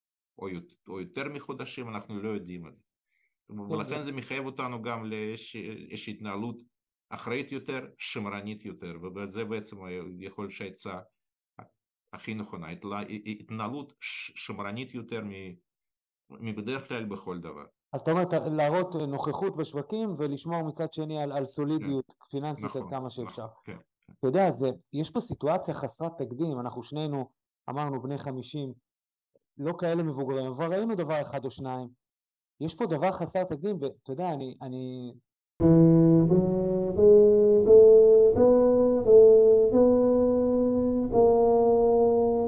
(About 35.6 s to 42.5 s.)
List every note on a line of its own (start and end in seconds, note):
35.60 36.29 E3
36.29 36.95 F#3
36.95 37.64 G#3
37.66 38.35 A3
38.36 39.05 B3
39.05 39.72 A3
39.72 41.10 B3
41.12 42.47 A#3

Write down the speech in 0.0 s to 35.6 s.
או, או יותר מחודשים, אנחנו לא יודעים את זה. ולכן זה מחייב אותנו גם לאיזושהי התנהלות אחראית יותר, שמרנית יותר, וזה בעצם יכול להיות שהעצה הכי נכונה, התנהלות שמרנית יותר מבדרך כלל בכל דבר. אז אתה אומר להראות נוכחות בשווקים ולשמור מצד שני על, על סולידיות כן. פיננסית נכון, עד כמה שאפשר. נכון, כן, כן. אתה יודע, זה, יש פה סיטואציה חסרת תקדים, אנחנו שנינו אמרנו בני חמישים, לא כאלה מבוגרים, אבל ראינו דבר אחד או שניים. יש פה דבר חסר תקדים, ואתה יודע, אני, אני